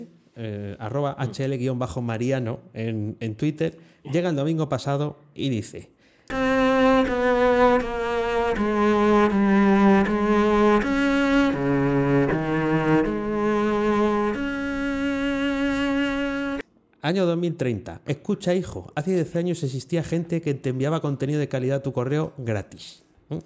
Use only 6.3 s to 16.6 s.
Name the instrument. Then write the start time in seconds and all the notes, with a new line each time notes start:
cello
6.30 C4
7.07 B3
7.80 A#3
8.57 G#3
9.30 G3
10.06 G#3
10.82 C#4
11.53 C#3
12.32 D#3
13.04 G#3
14.34 C#4